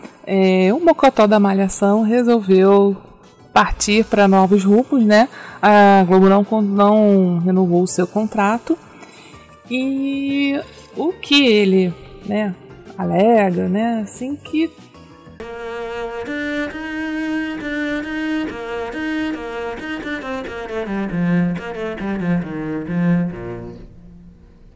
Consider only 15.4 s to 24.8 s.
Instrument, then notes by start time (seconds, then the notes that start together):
cello
15.40 A#3
16.26 D4
16.71 D#4
17.61 D4
18.03 D#4
18.50 A#3
18.93 D#4
19.34 A#3
19.79 D#4
20.03 D4
20.22 C4
20.47 A#3
20.69 A3
20.86 G3
21.11 F3
21.58 A#3
21.74 A3
22.00 G3
22.20 F3
22.42 D#3
22.87 F3
23.31 A#2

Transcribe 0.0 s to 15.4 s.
É, o Mocotó da Malhação resolveu partir para novos rumos, né? A Globo não, não renovou o seu contrato. E o que ele, né, alega, né, assim que